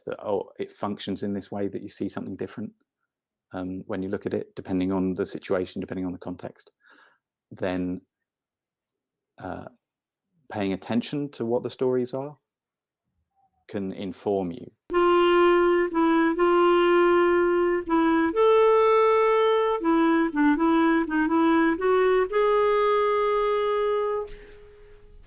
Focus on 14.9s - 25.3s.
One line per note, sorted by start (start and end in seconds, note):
14.90 15.88 F4
15.90 16.35 E4
16.35 17.82 F4
17.86 18.32 E4
18.32 19.80 A4
19.80 20.29 E4
20.32 20.56 D4
20.56 21.05 E4
21.07 21.27 D#4
21.27 21.76 E4
21.77 22.26 F#4
22.29 24.26 G#4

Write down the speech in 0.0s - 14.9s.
that oh it functions in this way that you see something different um, when you look at it depending on the situation depending on the context then uh, paying attention to what the stories are can inform you